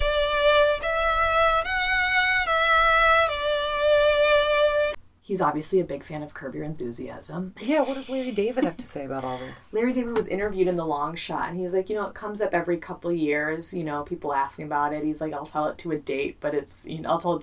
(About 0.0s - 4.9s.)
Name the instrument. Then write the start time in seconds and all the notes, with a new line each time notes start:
violin
0.00 D5
0.82 E5
1.64 F#5
2.46 E5
3.28 D5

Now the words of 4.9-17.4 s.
He's obviously a big fan of Curb Your Enthusiasm. Yeah. What does Larry David have to say about all this? Larry David was interviewed in the long shot and he was like, you know, it comes up every couple years, you know, people ask me about it. He's like, I'll tell it to a date, but it's, you know, I'll tell it